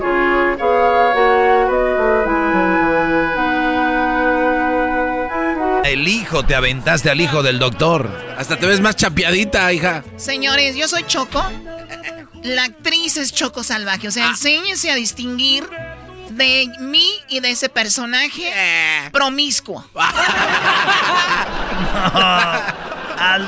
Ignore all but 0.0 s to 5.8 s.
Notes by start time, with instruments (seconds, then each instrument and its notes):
0.00 bassoon C#3, clarinet F4, oboe G#4, flute C#5
0.57 bassoon B3, clarinet G#4, oboe C#5, flute F5
1.13 bassoon A#3, clarinet F#4, flute F#5
1.66 bassoon B3, oboe B4, flute D#5
1.97 bassoon A3
2.23 bassoon G#3, clarinet E4, flute G#5
2.52 bassoon F#3
2.79 bassoon E3
3.32 bassoon B3, clarinet D#4, flute F#5
5.28 bassoon E4, clarinet E4, flute G#5
5.54 bassoon D#4, clarinet F#4, flute F#5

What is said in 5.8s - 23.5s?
bien. el hijo, te aventaste al hijo del doctor. Hasta te ves más chapeadita, hija. Señores, yo soy Choco. La actriz es Choco Salvaje. O sea, enséñense a distinguir de mí y de ese personaje promiscuo. al